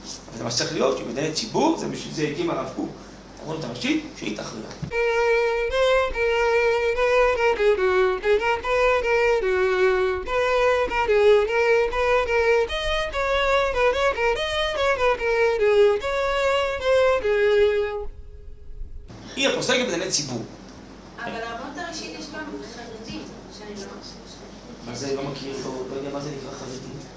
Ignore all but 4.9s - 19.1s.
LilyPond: \new Staff \with { instrumentName = "violin" } { \time 4/4 \tempo 4 = 146 ais'2 c''4 ais'4~ | ais'4 b'4 ais'8 gis'8 fis'4 | gis'8 ais'8 b'4 ais'4 fis'4~ | fis'4 b'4. ais'8 gis'4 |
ais'4 b'4 ais'4 dis''4 | cis''4. b'8 cis''8 ais'8 dis''4 | cis''8 b'8 ais'4 gis'4 cis''4~ | cis''4 c''4 gis'2 | }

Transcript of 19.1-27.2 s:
היא הפוסקת בענייני ציבור. אבל הרבנות הראשית יש גם חרדים, שאני לא... מה זה לא מכיר, לא לא יודע מה זה נקרא חרדים.